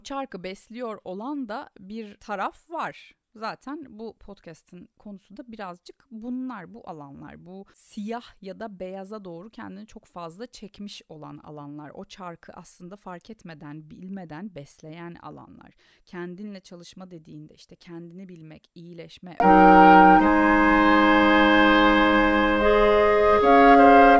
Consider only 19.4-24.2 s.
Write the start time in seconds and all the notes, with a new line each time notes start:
19.40 F#3 D#4 A#4 G5
20.19 G#3 C5 G#5
22.59 G#4 D#5
23.41 C#4 C#5 F5
23.78 C5